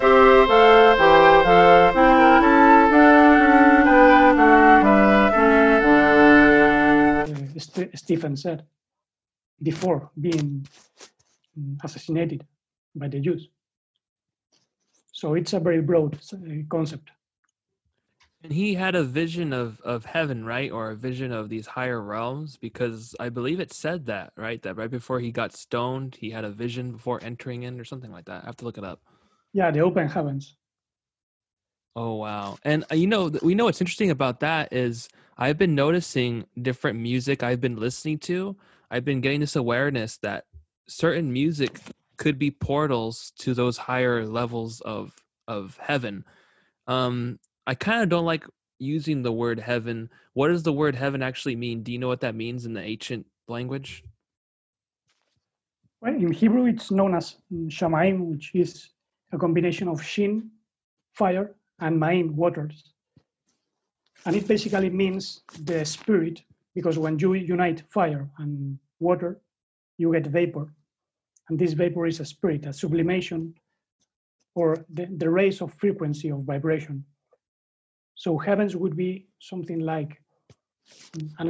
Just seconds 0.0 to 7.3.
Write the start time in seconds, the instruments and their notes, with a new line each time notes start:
0.00 bassoon C4, clarinet G4, oboe C5, flute E5
0.47 bassoon A3, clarinet A4, flute F5
0.97 bassoon E3, clarinet G4, flute G5
1.44 bassoon F3, clarinet A4, flute F5
1.93 bassoon C4, clarinet E4, flute G5
2.17 oboe A#4
2.39 bassoon C#4, oboe A4, flute A5
2.90 bassoon D4, clarinet D4, flute F#5
3.38 bassoon C#4
3.85 bassoon B3, oboe B4, flute G5
4.35 bassoon A3, oboe F#4, flute F#5
4.81 bassoon G3, oboe B4, flute E5
5.31 bassoon A3, clarinet C#4, oboe A4
5.80 bassoon D3, clarinet D4, flute F#5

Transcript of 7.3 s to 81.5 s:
uh, St- Stephen said, before being assassinated by the Jews. So it's a very broad uh, concept. And he had a vision of, of heaven, right? Or a vision of these higher realms, because I believe it said that, right? That right before he got stoned, he had a vision before entering in, or something like that. I have to look it up. Yeah, the open heavens. Oh wow! And uh, you know, we know what's interesting about that is I've been noticing different music I've been listening to. I've been getting this awareness that certain music could be portals to those higher levels of of heaven. Um, I kind of don't like using the word heaven. What does the word heaven actually mean? Do you know what that means in the ancient language? Well, in Hebrew, it's known as Shamaim, which is a combination of shin, fire, and ma'im waters. And it basically means the spirit, because when you unite fire and water, you get vapor. And this vapor is a spirit, a sublimation, or the, the raise of frequency of vibration. So heavens would be something like an